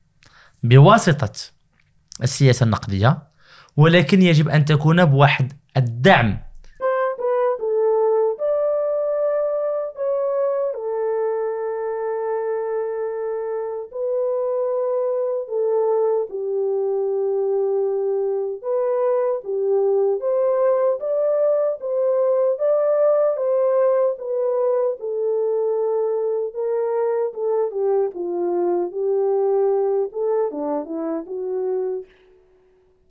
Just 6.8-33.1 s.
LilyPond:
\new Staff \with { instrumentName = "horn" } { \time 4/4 \tempo 4 = 76 c''8 b'8 a'4 d''2 | cis''4 a'2.~ | a'4 b'2 a'4 | g'2. b'4 |
g'4 c''4 d''4 c''4 | d''4 c''4 b'4 a'4~ | a'4 ais'4 a'8 g'8 f'4 | g'4. a'8 d'8 e'8 fis'4 | }